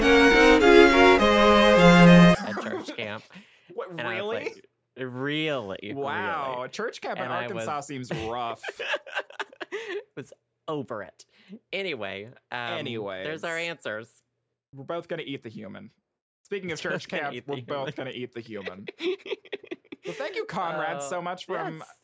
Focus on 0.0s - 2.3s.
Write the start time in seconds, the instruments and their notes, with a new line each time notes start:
0.00 cello A#3, viola C#4, violin A#4 F#5
0.33 cello C4, viola D#4
0.60 cello C#4, viola F4, violin G#4 F5
0.91 viola F#4, violin A#4
1.17 cello G#3, viola G#4, violin C5 D#5
1.76 cello F3, violin F5
2.06 violin D#5